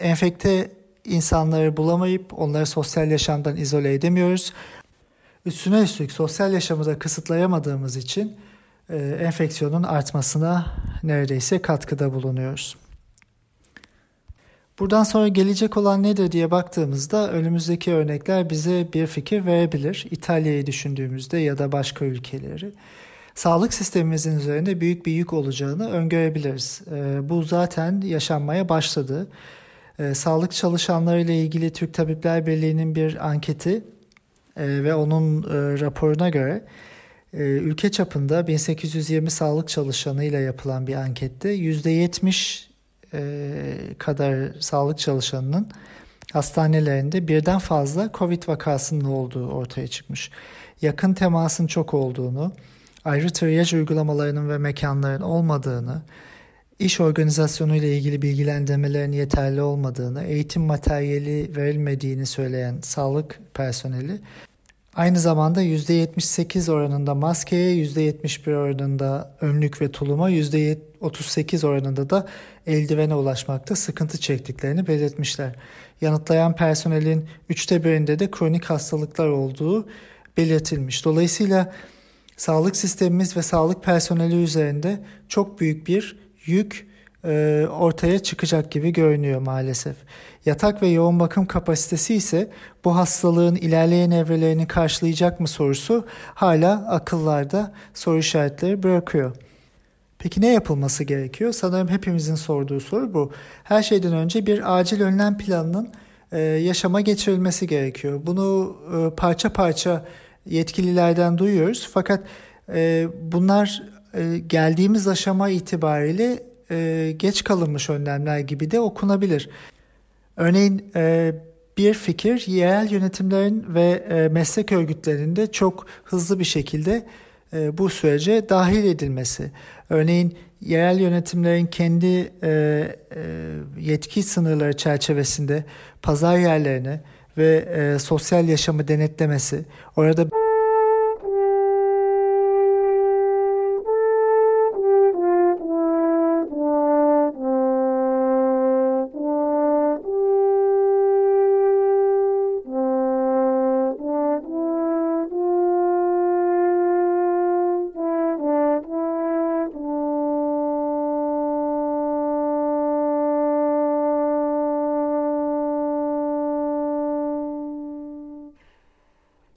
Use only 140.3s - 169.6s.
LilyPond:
\new Staff \with { instrumentName = "horn" } { \time 4/4 \tempo 4 = 68 a'4 g'2. | a'4 g'8 f'8 e'4 d'4 | c'2 d'4 g'4~ | g'2 c'4. d'8 |
e'4 f'2. | e'8 d'8 e'4 d'2~ | d'1~ | d'1 | }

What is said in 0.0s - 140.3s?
enfekte insanları bulamayıp onları sosyal yaşamdan izole edemiyoruz. Üstüne üstlük sosyal yaşamı da kısıtlayamadığımız için e, enfeksiyonun artmasına neredeyse katkıda bulunuyoruz. Buradan sonra gelecek olan nedir diye baktığımızda önümüzdeki örnekler bize bir fikir verebilir. İtalya'yı düşündüğümüzde ya da başka ülkeleri. Sağlık sistemimizin üzerinde büyük bir yük olacağını öngörebiliriz. E, bu zaten yaşanmaya başladı. E, sağlık çalışanları ile ilgili Türk Tabipler Birliği'nin bir anketi e, ve onun e, raporuna göre e, ülke çapında 1820 sağlık çalışanı ile yapılan bir ankette %70 e, kadar sağlık çalışanının hastanelerinde birden fazla COVID vakasının olduğu ortaya çıkmış. Yakın temasın çok olduğunu, ayrı triyaj uygulamalarının ve mekanların olmadığını, iş organizasyonu ile ilgili bilgilendirmelerin yeterli olmadığını, eğitim materyali verilmediğini söyleyen sağlık personeli Aynı zamanda %78 oranında maskeye, %71 oranında önlük ve tuluma, %38 oranında da eldivene ulaşmakta sıkıntı çektiklerini belirtmişler. Yanıtlayan personelin üçte birinde de kronik hastalıklar olduğu belirtilmiş. Dolayısıyla sağlık sistemimiz ve sağlık personeli üzerinde çok büyük bir yük e, ortaya çıkacak gibi görünüyor maalesef. Yatak ve yoğun bakım kapasitesi ise bu hastalığın ilerleyen evrelerini karşılayacak mı sorusu hala akıllarda soru işaretleri bırakıyor. Peki ne yapılması gerekiyor? Sanırım hepimizin sorduğu soru bu. Her şeyden önce bir acil önlem planının e, yaşama geçirilmesi gerekiyor. Bunu e, parça parça yetkililerden duyuyoruz. Fakat bunlar e, geldiğimiz aşama itibariyle e, geç kalınmış önlemler gibi de okunabilir. Örneğin e, bir fikir yerel yönetimlerin ve e, meslek örgütlerinde çok hızlı bir şekilde bu sürece dahil edilmesi. Örneğin yerel yönetimlerin kendi yetki sınırları çerçevesinde pazar yerlerini ve sosyal yaşamı denetlemesi, orada